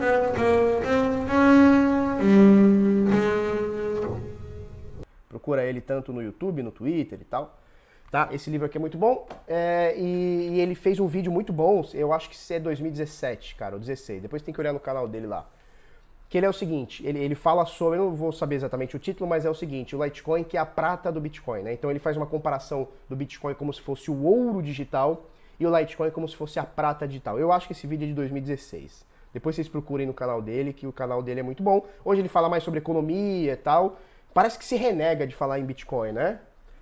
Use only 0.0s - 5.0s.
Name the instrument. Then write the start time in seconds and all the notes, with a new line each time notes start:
double bass
0.00 B3
0.37 A#3
0.83 C4
1.27 C#4
2.19 G3
3.12 G#3